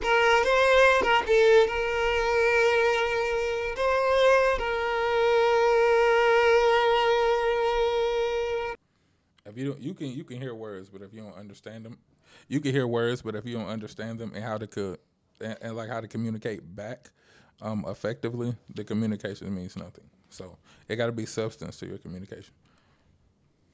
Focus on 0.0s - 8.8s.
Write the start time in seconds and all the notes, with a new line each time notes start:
0.02 A#4
0.44 C5
1.02 A#4
1.26 A4
1.67 A#4
3.75 C5
4.58 A#4